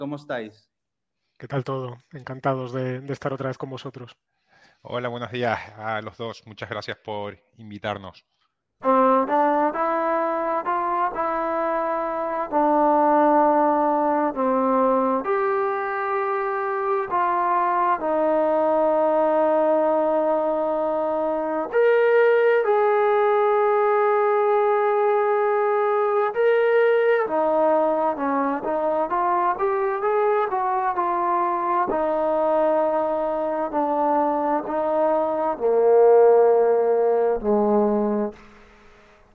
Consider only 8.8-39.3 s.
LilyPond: \new Staff \with { instrumentName = "trombone" } { \time 4/4 \tempo 4 = 65 c'8 d'8 e'4 f'8 e'4. | d'2 c'4 g'4~ | g'4 f'4 dis'2~ | dis'2 ais'4 gis'4~ |
gis'2. ais'4 | dis'4 cis'8 dis'8 f'8 g'8 gis'8 fis'8 | f'4 dis'2 d'4 | dis'4 ais2 gis4 | }